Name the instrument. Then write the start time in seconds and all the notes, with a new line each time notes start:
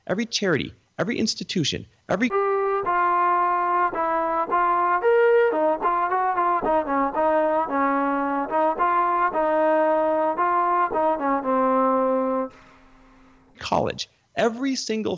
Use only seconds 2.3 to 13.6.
trombone
2.30 G4
2.85 F4
3.94 E4
4.50 F4
5.02 A#4
5.51 D#4
5.83 F4
6.10 F#4
6.36 F4
6.64 D#4
6.86 C#4
7.15 D#4
7.68 C#4
8.49 D#4
8.78 F4
9.33 D#4
10.36 F4
10.93 D#4
11.18 C#4
11.43 C4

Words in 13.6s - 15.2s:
college, every single